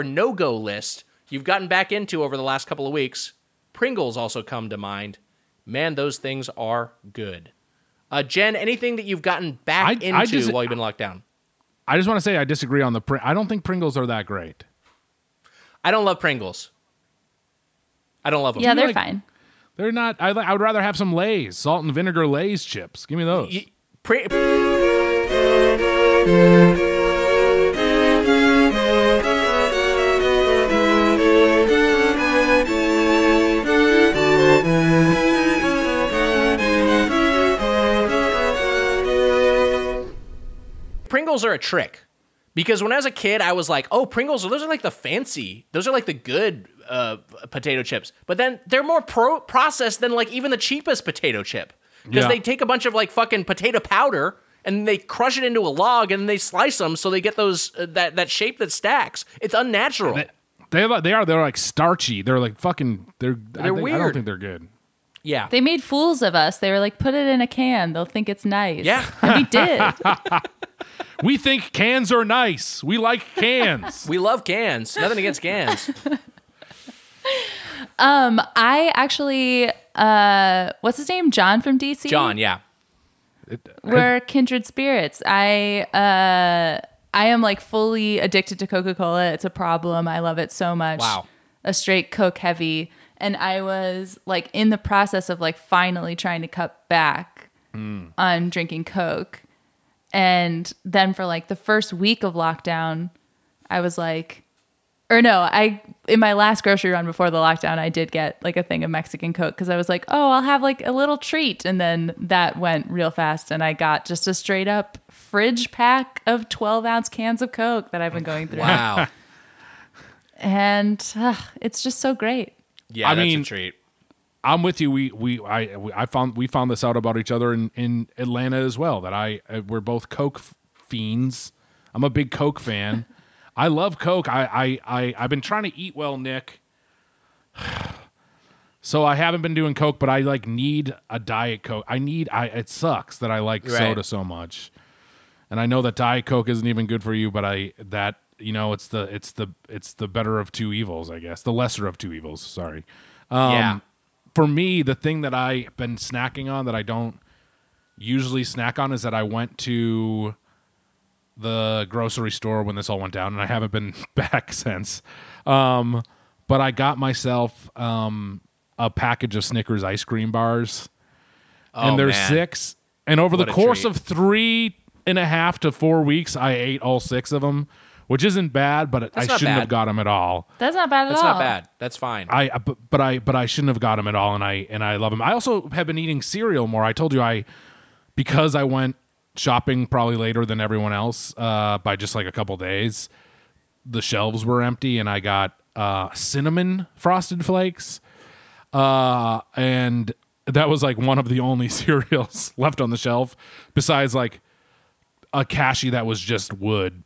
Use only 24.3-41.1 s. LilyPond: <<
  \new Staff \with { instrumentName = "violin" } { \time 4/4 \tempo 4 = 122 cis''2 dis''4 cis''4 | c''4 cis''2 dis''4 | f''4 dis''4 e''4 fis''8 e''8 | dis''4 e''4 cis''4 fis''4 |
gis''4 a''2 fis''4 | a''4 gis''2. | fis''4 gis''8 fis''8 e''4 dis''4 | e''4 fis''4 dis''2 | }
  \new Staff \with { instrumentName = "violin" } { \time 4/4 gis'4 ais'4 c''4 ais'4 | a'4 ais'2 gis'4~ | gis'4 c''4 cis''2 | b'2 a'2 |
b'4 cis''2 a'4 | d''8 c''8 b'2 cis''4~ | cis''4 c''4 cis''4 c''4 | cis''2 b'2 | }
  \new Staff \with { instrumentName = "viola" } { \time 4/4 f'2 fis'4 f'4~ | f'2 fis'4 dis'4 | cis'4 gis'2 fis'4~ | fis'4 e'2 d'4~ |
d'4 e'2 d'8 e'8 | fis'4 e'2. | dis'8 cis'8 dis'4 e'8 fis'8 gis'4~ | gis'4 fis'2. | }
  \new Staff \with { instrumentName = "cello" } { \time 4/4 cis'4 ais4 a4 ais4 | f4 ais2 c'4 | cis'4 gis4 cis'8 b8 ais4 | b8 a8 gis4 a4 d'8 cis'8 |
b4 a2 d'4 | d4 e4 e'8 dis'8 cis'8 b8 | a4 gis4 cis'4 gis4 | cis'8 b8 ais4 b2 | }
>>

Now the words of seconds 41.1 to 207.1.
Pringles are a trick because when I was a kid, I was like, "Oh, Pringles! Those are like the fancy. Those are like the good uh, potato chips." But then they're more pro- processed than like even the cheapest potato chip because Yeah. they take a bunch of like fucking potato powder and they crush it into a log and they slice them so they get those uh, that that shape that stacks. It's unnatural. They, they, they are. They're like starchy. They're like fucking. They're. I, They're think, I don't think they're good. Yeah. They made fools of us. They were like, put it in a can. They'll think it's nice. Yeah. And we did. We think cans are nice. We like cans. we love cans. Nothing against cans. Um, I actually, uh, what's his name? John from DC? John, yeah. We're kindred spirits. I, uh, I am like fully addicted to Coca Cola. It's a problem. I love it so much. Wow. A straight Coke heavy. And I was like in the process of like finally trying to cut back on drinking Coke. And then for like the first week of lockdown, I was like, or no, I in my last grocery run before the lockdown, I did get like a thing of Mexican Coke because I was like, oh, I'll have like a little treat, and then that went real fast, and I got just a straight up fridge pack of twelve ounce cans of Coke that I've been going through, Wow. and uh, it's just so great. Yeah, I that's mean- a treat. I'm with you. We we I we- I found we found this out about each other in in Atlanta as well. That I uh, we're both Coke fiends. I'm a big Coke fan. I love Coke. I I I I've been trying to eat well, Nick. So I haven't been doing Coke, but I like need a Diet Coke. I need I it sucks that I like Right. soda so much. And I know that Diet Coke isn't even good for you, but I that you know it's the it's the it's the better of two evils, I guess. The lesser of two evils, sorry yeah. for me, the thing that I've been snacking on that I don't usually snack on is that I went to the grocery store when this all went down, and I haven't been back since. Um, but I got myself um, a package of Snickers ice cream bars, Oh, and there's man. six. And over What the course treat. of three and a half to four weeks, I ate all six of them, which isn't bad, but I That's not shouldn't have got them at all. That's not bad at all. That's all. not bad. That's fine. I but, but I but I shouldn't have got him at all, and I and I love him. I also have been eating cereal more. I told you I because I went shopping probably later than everyone else uh, by just like a couple days. The shelves were empty, and I got uh, cinnamon frosted flakes, uh, and that was like one of the only cereals left on the shelf besides like a Kashi that was just wood